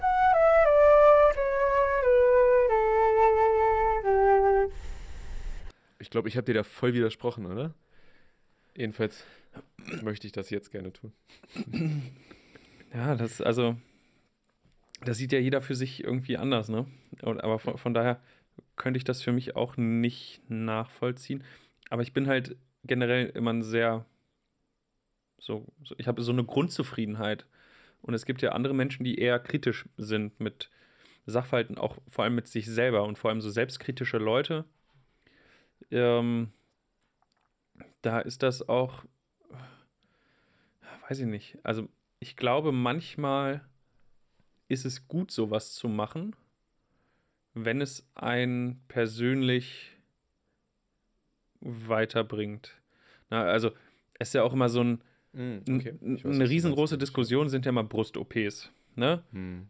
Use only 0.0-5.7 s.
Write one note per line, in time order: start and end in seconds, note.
0.00 0.33 F#5
0.33 0.65 E5
0.65 1.32 D5
1.35 2.02 C#5
2.02 2.68 B4
2.68 4.02 A4
4.02 4.70 G4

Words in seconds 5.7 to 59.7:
Ich glaube, ich habe dir da voll widersprochen, oder? Jedenfalls. möchte ich das jetzt gerne tun. Ja, das, also, das sieht ja jeder für sich irgendwie anders, ne? Und, aber von, von daher könnte ich das für mich auch nicht nachvollziehen. Aber ich bin halt generell immer ein sehr, so, so ich habe so eine Grundzufriedenheit. Und es gibt ja andere Menschen, die eher kritisch sind mit Sachverhalten, auch vor allem mit sich selber und vor allem so selbstkritische Leute. Ähm, da ist das auch, weiß ich nicht. Also ich glaube, manchmal ist es gut, sowas zu machen, wenn es einen persönlich weiterbringt. Na, also es ist ja auch immer so ein, Mm, okay. eine riesengroße Diskussion sind ja mal Brust-OPs. Ne? Hm.